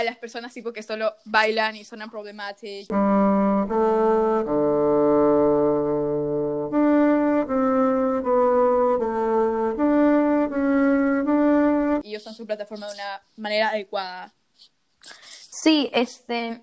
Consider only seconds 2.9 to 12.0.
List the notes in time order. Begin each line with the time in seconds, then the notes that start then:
2.90 G3
3.68 A3
4.45 D3
6.70 D4
7.47 C4
8.23 B3
8.98 A3
9.77 D4
10.49 C#4
11.24 D4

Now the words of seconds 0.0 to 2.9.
las personas tipo que solo bailan y son problematic